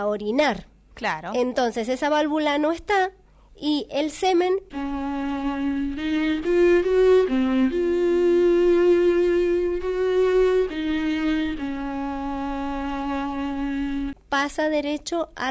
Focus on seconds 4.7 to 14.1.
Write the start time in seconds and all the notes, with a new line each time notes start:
4.72 C#4
5.97 D#4
6.44 F4
6.83 F#4
7.28 C4
7.70 F4
9.81 F#4
10.70 D#4
11.58 C#4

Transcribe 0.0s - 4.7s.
a orinar. Claro. Entonces esa válvula no está y el semen